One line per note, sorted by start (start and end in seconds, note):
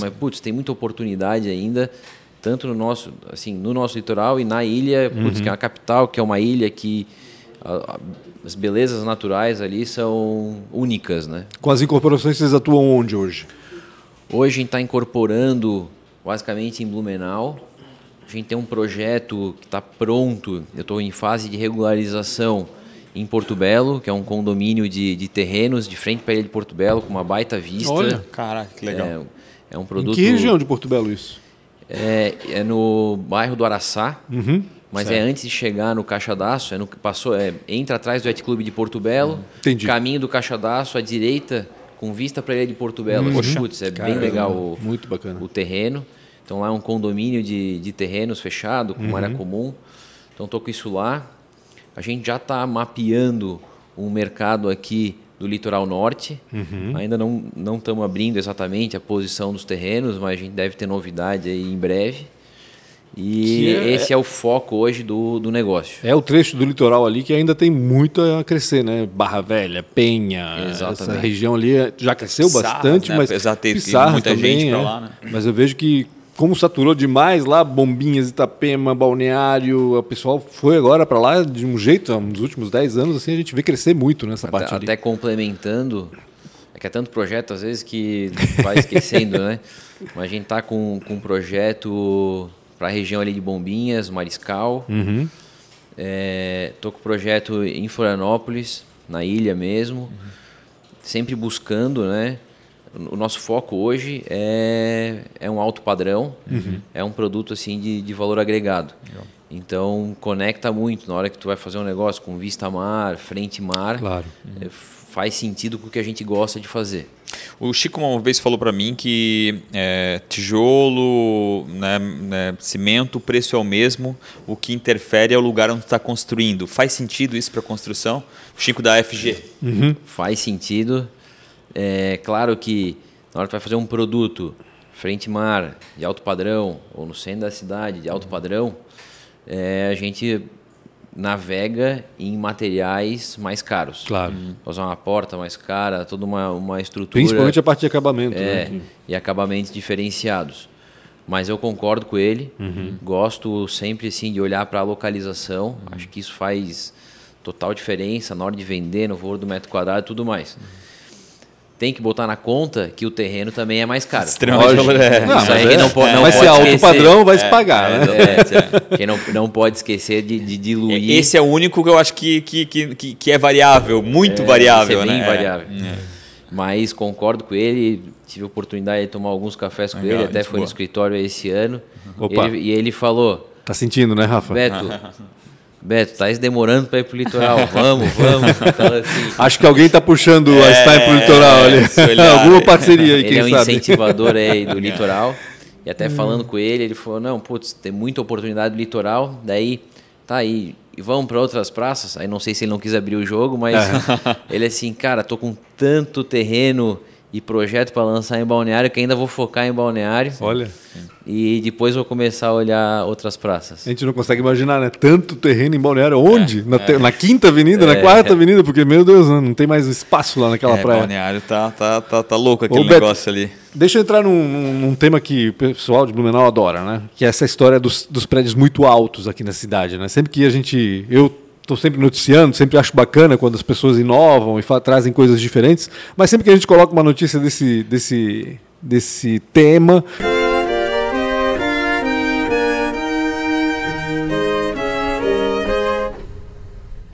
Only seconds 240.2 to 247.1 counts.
240.20 240.66 A3
240.20 240.65 C4
240.20 240.89 F4
240.20 240.65 F5
240.65 241.11 A#3
240.65 241.55 G4
240.65 241.13 D5
240.91 241.11 A#4
241.11 241.56 C4
241.11 241.57 C5
241.11 241.59 D#5
241.57 242.00 D4
241.57 242.02 F4
241.57 244.28 A#4
241.57 242.04 F5
242.00 242.46 C4
242.00 242.47 D#4
242.00 242.49 G5
242.48 242.93 A#3
242.48 242.93 D4
242.48 242.93 G#5
242.93 244.73 D#4
242.93 243.84 D#4
242.93 244.29 G5
243.85 244.30 D#3
244.28 244.75 G#3
244.28 244.74 C5
244.28 244.74 D#5
244.73 245.64 C#4
244.73 245.20 C#4
244.73 245.18 G#4
244.73 245.21 E5
245.18 245.64 G3
245.18 245.64 A#4
245.18 246.13 D#5
245.64 246.09 G#3
245.64 246.14 G#4
245.64 246.12 C5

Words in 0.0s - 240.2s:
Mas, putz, tem muita oportunidade ainda, tanto no nosso, assim, no nosso litoral e na ilha, putz, uhum. que é a capital, que é uma ilha que a, a, as belezas naturais ali são únicas, né? Com as incorporações, vocês atuam onde hoje? Hoje a gente está incorporando basicamente em Blumenau. A gente tem um projeto que está pronto, eu estou em fase de regularização em Porto Belo, que é um condomínio de, de terrenos de frente para a ilha de Porto Belo, com uma baita vista. Olha, caraca, que legal. É, é um produto... Em que região de Porto Belo isso? É, é no bairro do Araçá, uhum, mas é certo. é antes de chegar no Caixadaço, é no, passou, é, entra atrás do Et Clube de Porto Belo, Entendi. caminho do Caixadaço à direita, com vista para a ilha de Porto Belo. Uhum. Putz, é Caramba, bem legal o, muito bacana. o terreno. Então lá é um condomínio de, de terrenos fechado, com uhum. área comum. Então estou com isso lá. A gente já está mapeando um mercado aqui do litoral norte. Uhum. Ainda não não estamos abrindo exatamente a posição dos terrenos, mas a gente deve ter novidade aí em breve. E é, esse é o foco hoje do, do negócio. É o trecho do litoral ali que ainda tem muito a crescer, né? Barra Velha, Penha, Exatamente. essa região ali já cresceu bastante, né? mas apesar de ter muita também, gente para é. lá, né? Mas eu vejo que como saturou demais lá, Bombinhas, Itapema, Balneário, o pessoal foi agora para lá de um jeito, nos últimos 10 anos, assim, a gente vê crescer muito nessa até, parte ali. Até complementando, é que é tanto projeto às vezes que vai esquecendo, né? Mas a gente tá com, com um projeto para a região ali de Bombinhas, Mariscal. Uhum. É, tô com projeto em Florianópolis, na ilha mesmo. Uhum. Sempre buscando, né? O nosso foco hoje é, é um alto padrão, uhum. é um produto assim de, de valor agregado. Legal. Então conecta muito na hora que tu vai fazer um negócio com vista mar, frente mar, claro. é, faz sentido com o que a gente gosta de fazer. O Chico uma vez falou para mim que é, tijolo, né, né, cimento, o preço é o mesmo, o que interfere é o lugar onde está construindo. Faz sentido isso para construção? O Chico da FG. Uhum. Faz sentido. É claro que na hora que vai fazer um produto frente mar de alto padrão ou no centro da cidade de alto padrão, é, a gente navega em materiais mais caros. Claro. Usar uma porta mais cara, toda uma, uma estrutura. Principalmente a parte de acabamento. É, né? E acabamentos diferenciados. Mas eu concordo com ele. Uhum. Gosto sempre assim, de olhar para a localização. Uhum. Acho que isso faz total diferença na hora de vender, no valor do metro quadrado e tudo mais. Uhum tem que botar na conta que o terreno também é mais caro. Extremamente é. Não, mas é, não pode, não vai pode ser alto esquecer. padrão, vai é, se pagar. É, né? é, quem não, não pode esquecer de, de, diluir. Esse é o único que eu acho que, que, que, que é variável, muito variável. é bem né? variável. Mas concordo com ele, tive a oportunidade de tomar alguns cafés com Legal, ele, até foi boa. no escritório esse ano. Opa. Ele, e ele falou... Tá sentindo, né, Rafa? Beto, Beto, tá demorando para ir pro litoral. Vamos, vamos. Então, assim, Acho que alguém tá puxando é, a Stein pro litoral ali. Alguma parceria aí, ele quem é um sabe. incentivador aí do litoral. E até falando com ele, ele falou: não, putz, tem muita oportunidade do litoral. Daí, tá aí. E vamos para outras praças. Aí não sei se ele não quis abrir o jogo, mas é. ele assim, cara, tô com tanto terreno e projeto para lançar em Balneário, que ainda vou focar em Balneário. Olha. E depois vou começar a olhar outras praças. A gente não consegue imaginar, né? Tanto terreno em Balneário. Onde? É, na, é. na, quinta avenida, é. na quarta avenida? Porque, meu Deus, né? não tem mais espaço lá naquela é, praia. Balneário tá, tá, tá, tá louco aquele Ô, negócio Beto, ali. Deixa eu entrar num, num, num, tema que o pessoal de Blumenau adora, né? Que é essa história dos, dos prédios muito altos aqui na cidade, né? Sempre que a gente... Eu estou sempre noticiando, sempre acho bacana quando as pessoas inovam e trazem coisas diferentes, mas sempre que a gente coloca uma notícia desse, desse, desse tema,